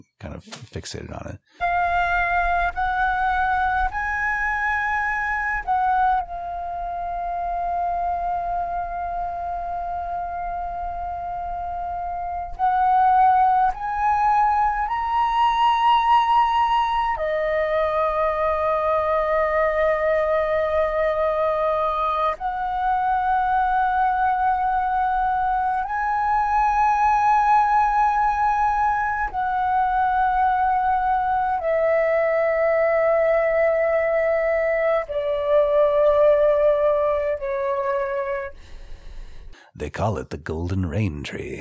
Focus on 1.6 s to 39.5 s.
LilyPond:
\new Staff \with { instrumentName = "flute" } { \time 4/4 \tempo 4 = 52 f''4 fis''4 gis''4. fis''8 | f''1~ | f''4. fis''4 gis''4 ais''8~ | ais''4. dis''2~ dis''8~ |
dis''2 fis''2~ | fis''4 gis''2. | fis''2 e''2~ | e''4 d''2 cis''4 | }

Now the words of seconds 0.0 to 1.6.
kind of fixated on it.